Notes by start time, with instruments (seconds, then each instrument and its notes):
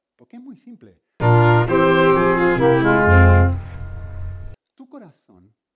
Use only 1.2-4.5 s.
1.20 tuba A#2, trombone D4, violin F4, oboe A#4
1.67 tuba E3, trombone C4, violin G4, oboe C5
2.15 tuba F3, oboe G#4
2.37 violin F4
2.55 tuba C3, trombone A#3, violin E4, oboe G4
2.80 trombone G#3, oboe F4
3.04 tuba F2, violin C4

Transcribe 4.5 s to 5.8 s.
Tu corazón,